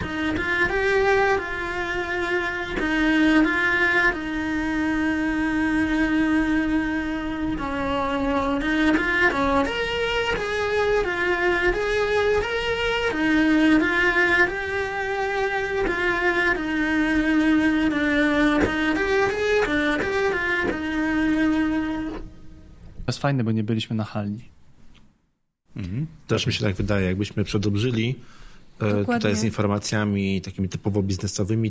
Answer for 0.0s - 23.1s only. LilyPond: \new Staff \with { instrumentName = "cello" } { \time 4/4 \tempo 4 = 87 dis'8 f'8 g'4 f'2 | dis'4 f'4 dis'2~ | dis'2. cis'4~ | cis'8 dis'8 f'8 cis'8 ais'4 gis'4 |
f'4 gis'4 ais'4 dis'4 | f'4 g'2 f'4 | dis'2 d'4 dis'8 g'8 | gis'8 d'8 g'8 f'8 dis'2 | }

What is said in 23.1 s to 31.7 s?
jest fajne, bo nie byliśmy nachalni. Też mi się tak wydaje, jakbyśmy przedobrzyli Dokładnie. tutaj z informacjami takimi typowo biznesowymi,